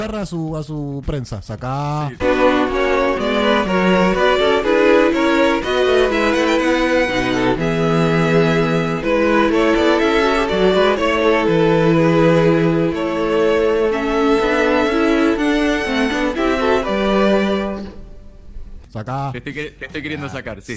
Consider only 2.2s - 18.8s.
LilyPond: <<
  \new Staff \with { instrumentName = "violin" } { \time 4/4 \tempo 4 = 123 b'4 cis''4 d''4 cis''4 | d''4 b'4 cis''4 dis''4 | e''8 fis''16 g''16 fis''2 e''4~ | e''2 b'4 cis''8 d''8 |
e''4 d''4 cis''4 b'4~ | b'2 cis''2 | e''2. fis''4~ | fis''4 e''4 d''2 | }
  \new Staff \with { instrumentName = "violin" } { \time 4/4 fis'2~ fis'8 b'8 ais'4 | b'8 a'8 gis'4 ais'4 b'4~ | b'2~ b'8 a'8 gis'4~ | gis'2 b'4 a'4~ |
a'4. b'8 cis''8 a'4. | gis'2 a'2~ | a'1~ | a'4 g'8 a'8 b'2 | }
  \new Staff \with { instrumentName = "viola" } { \time 4/4 d'4 cis'4 b4 fis'4~ | fis'4 e'2 fis'4 | e'2 dis'4 b4~ | b2 e'2~ |
e'8 fis'16 g'16 fis'4 e'2~ | e'1 | cis'4 d'4 e'4 d'4 | c'8 d'8 e'8 fis'8 g'2 | }
  \new Staff \with { instrumentName = "cello" } { \time 4/4 b4 ais4 gis4 fis4 | b8 cis'8 d'4 cis'4 b8 a8 | gis8 a8 b4 b,4 e4~ | e2 gis4 a8 b8 |
cis'4 fis8 gis8 a4 e4~ | e2 a2~ | a4 b4 cis'4 d'4 | a8 b8 c'4 g2 | }
>>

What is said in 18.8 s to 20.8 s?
sacá. Te estoy, te estoy queriendo sacar, sí.